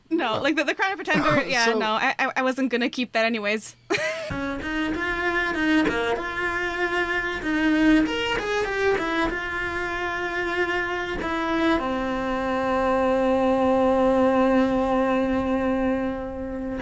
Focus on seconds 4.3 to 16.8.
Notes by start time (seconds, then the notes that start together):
4.30 C#4
4.62 D#4
4.94 F4
5.54 D#4
5.88 A#3
6.16 F4
7.42 D#4
8.06 A#4
8.38 G#4
8.64 G4
8.98 E4
9.29 F4
11.21 E4
11.79 C4